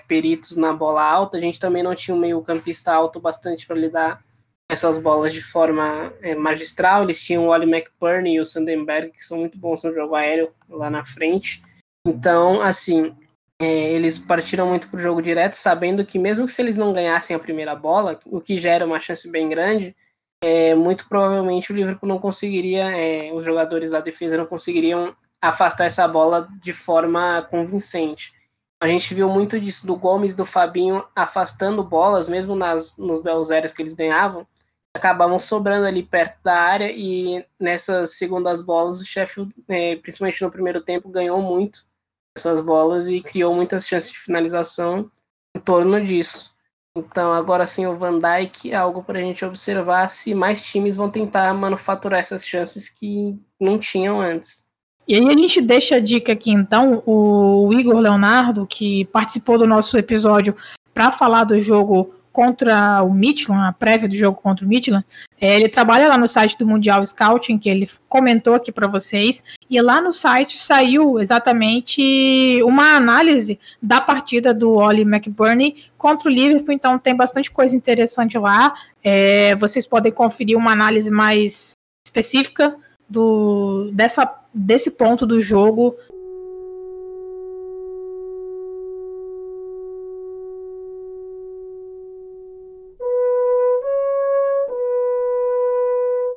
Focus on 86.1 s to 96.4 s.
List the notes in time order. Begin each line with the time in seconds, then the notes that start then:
86.10 F#4
92.99 B4
93.81 C#5
94.68 B4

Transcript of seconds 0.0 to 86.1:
peritos na bola alta, a gente também não tinha um meio-campista alto bastante para lidar essas bolas de forma é, magistral. Eles tinham o Oli McBurney e o Sandenberg, que são muito bons no jogo aéreo lá na frente. Então, assim, é, eles partiram muito para o jogo direto, sabendo que mesmo que se eles não ganhassem a primeira bola, o que gera uma chance bem grande, é, muito provavelmente o Liverpool não conseguiria, é, os jogadores da defesa não conseguiriam afastar essa bola de forma convincente. A gente viu muito disso do Gomes do Fabinho afastando bolas, mesmo nas, nos duelos aéreos que eles ganhavam, acabavam sobrando ali perto da área e nessas segundas bolas o Sheffield, é, principalmente no primeiro tempo, ganhou muito essas bolas e criou muitas chances de finalização em torno disso. Então, agora sim, o Van Dijk é algo para a gente observar se mais times vão tentar manufaturar essas chances que não tinham antes. E aí a gente deixa a dica aqui, então, o Igor Leonardo, que participou do nosso episódio para falar do jogo contra o Midland, a prévia do jogo contra o Midland, é, ele trabalha lá no site do Mundial Scouting, que ele comentou aqui para vocês, e lá no site saiu exatamente uma análise da partida do Oli McBurney contra o Liverpool, então tem bastante coisa interessante lá. É, vocês podem conferir uma análise mais específica do, dessa, desse ponto do jogo